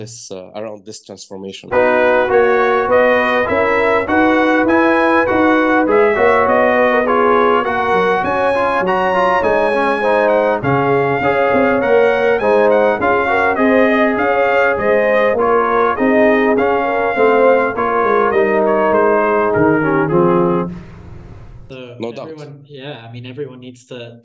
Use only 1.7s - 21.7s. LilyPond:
<<
  \new Staff \with { instrumentName = "trumpet" } { \time 4/4 \tempo 4 = 101 b'4 cis''4 dis''4 e''4 | fis''4 gis''4 fis''4 e''4 | dis''4 cis''4 fis''4 gis''4 | ais''4 gis''4. fis''8 f''4~ |
f''4 fis''4 gis''8 fis''8 f''4 | dis''4 f''4 dis''4 cis''4 | dis''4 f''2 cis''4 | dis''8 cis''8 c''4 ais'4 gis'4 | }
  \new Staff \with { instrumentName = "horn" } { \time 4/4 fis'2 b'4 ais'4 | b'2.~ b'8 cis''8~ | cis''8 b'16 ais'16 gis'4 ais'4 cis''4~ | cis''2 c''4 gis'4 |
cis''2 c''4 gis'8 ais'8 | c''8 dis''8 cis''4 c''4 ais'4 | gis'4. ais'8 c''4 ais'4~ | ais'4. gis'4 g'8 f'4 | }
  \new Staff \with { instrumentName = "trombone" } { \time 4/4 dis'4 fis'2 e'4 | fis'4 e'4 fis'4 gis'8 fis'8~ | fis'4 f'4 fis'4. f'8 | fis'8 f'8 dis'8 cis'8 dis'4 cis'4 |
gis'4 ais'4 dis'4 f'8 fis'8 | gis'2. f'4 | dis'4 cis'4 c'4 f'4 | dis'2~ dis'8 cis'8 c'4 | }
  \new Staff \with { instrumentName = "tuba" } { \time 4/4 b4 ais4 b4 cis'4 | dis'4 e'4 dis'4 gis8 ais8 | b2 ais8 fis8 cis'4 | fis4 gis2 cis4 |
cis'8 c'8 ais4 gis4 cis'4 | c'4 cis'4 gis4 ais4 | c'4 cis'4 a4 ais8 gis8 | g4 gis4 dis4 f4 | }
>>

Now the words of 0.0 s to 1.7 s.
this uh, around this transformation.